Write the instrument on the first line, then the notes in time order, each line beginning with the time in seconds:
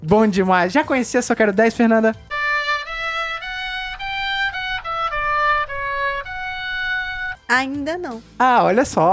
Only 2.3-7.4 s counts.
oboe
2.30 D5
2.85 E5
3.40 F#5
3.99 G5
4.52 F#5
4.84 E5
5.10 D5
5.68 C#5
6.24 F#5